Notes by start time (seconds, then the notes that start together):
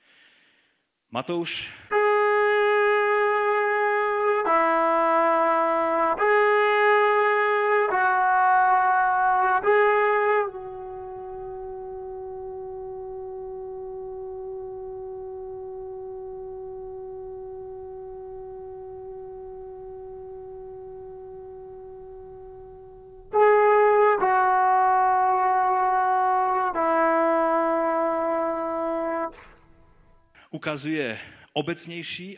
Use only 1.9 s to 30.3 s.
1.91 G#4
4.45 E4
6.18 G#4
7.90 F#4
9.63 G#4
10.46 F#4
23.33 G#4
24.20 F#4
26.74 E4